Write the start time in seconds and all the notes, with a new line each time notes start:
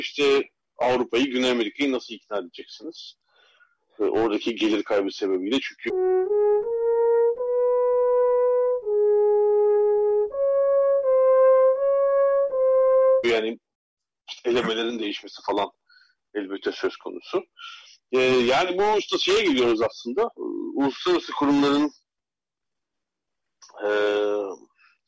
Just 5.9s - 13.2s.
5.90 F#4
6.25 G#4
6.63 A#4
7.36 B4
8.82 G#4
10.30 C#5
11.03 C5
11.75 C#5
12.50 C5